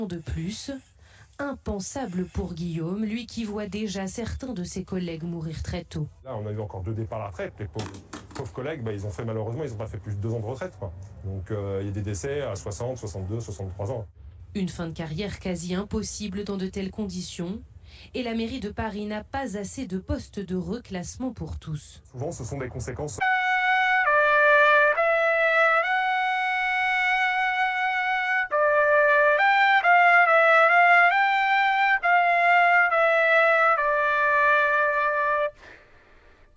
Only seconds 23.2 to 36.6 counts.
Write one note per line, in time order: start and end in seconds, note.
23.20 24.05 F#5
24.05 24.93 D5
24.96 25.83 E5
25.83 28.47 F#5
28.51 29.38 D5
29.38 29.82 G5
29.83 30.26 F5
30.26 30.69 E5
30.69 31.10 F5
31.10 31.98 G5
32.02 32.90 F5
32.90 33.76 E5
33.76 35.53 D5